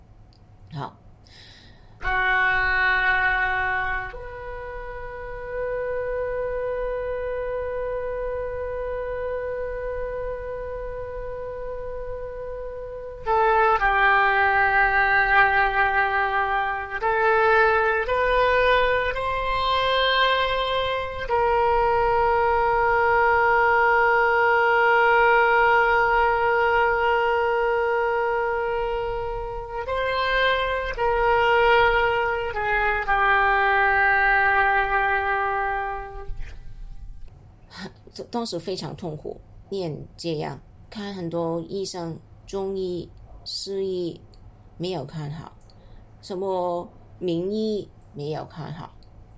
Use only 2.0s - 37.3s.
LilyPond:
\new Staff \with { instrumentName = "oboe" } { \time 4/4 \tempo 4 = 56 fis'2 b'2~ | b'1~ | b'2~ b'8 a'8 g'4~ | g'2 a'4 b'4 |
c''2 ais'2~ | ais'1~ | ais'2 c''4 ais'4~ | ais'8 gis'8 g'2. | }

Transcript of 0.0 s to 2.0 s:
好，